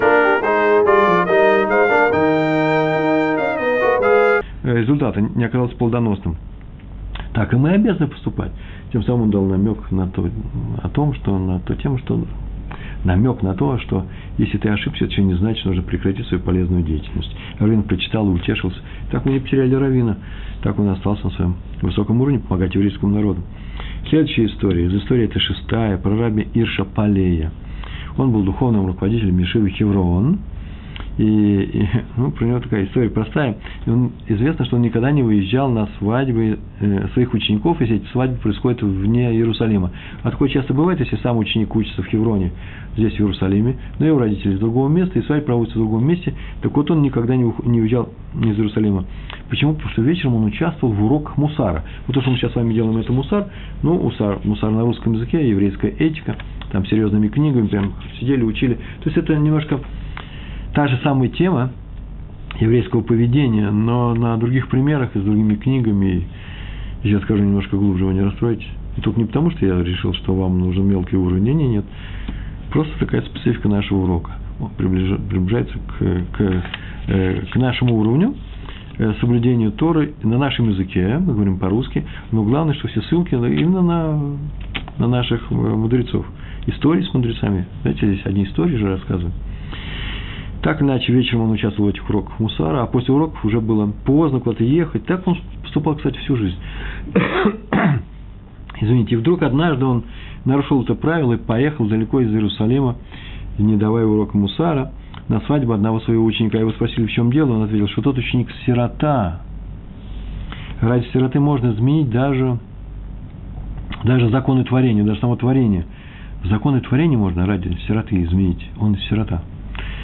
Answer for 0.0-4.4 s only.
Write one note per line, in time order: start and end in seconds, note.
0.00 0.41 A#3
0.00 0.40 D4
0.00 0.21 F4
0.00 0.42 A#4
0.23 0.40 G4
0.40 0.83 G#3
0.40 0.85 D#4
0.40 1.24 G#4
0.40 0.84 C5
0.84 1.06 G3
0.84 1.28 F4
0.84 1.25 D5
1.06 1.27 F3
1.25 1.67 G3
1.25 1.88 D#4
1.25 1.68 A#4
1.25 1.68 D#5
1.67 1.88 G#3
1.67 1.88 C5
1.67 2.11 F5
1.88 2.11 A#3
1.88 2.09 D4
1.88 3.57 A#4
2.11 2.94 D#3
2.11 3.80 D#4
2.11 3.37 G5
2.94 3.37 D#4
3.37 3.59 C#4
3.37 3.56 F5
3.56 3.80 B3
3.56 4.41 B4
3.56 3.99 D#5
3.80 3.98 A#3
3.80 4.01 F#4
3.98 4.41 G#3
3.98 4.41 G#4
3.98 4.41 F5